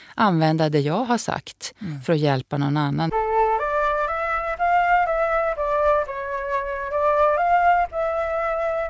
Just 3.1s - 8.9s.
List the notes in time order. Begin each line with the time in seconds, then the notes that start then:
3.11 A4
3.59 D5
4.07 E5
4.58 F5
5.06 E5
5.56 D5
6.06 C#5
6.91 D5
7.37 F5
7.91 E5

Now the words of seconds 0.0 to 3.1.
använda det jag har sagt mm. för att hjälpa någon annan?